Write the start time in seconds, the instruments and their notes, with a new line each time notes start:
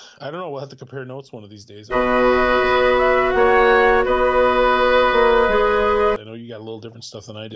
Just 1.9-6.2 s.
1.90 bassoon B2, clarinet F#4, oboe B4, flute D#5
2.61 bassoon B3
2.97 flute E5
3.30 bassoon A#3, flute F#5
3.37 oboe C#5
4.05 bassoon B3, oboe B4, flute D#5
5.12 bassoon A#3
5.48 bassoon G#3, clarinet G#4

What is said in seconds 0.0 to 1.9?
I don't know. We'll have to compare notes one of these days.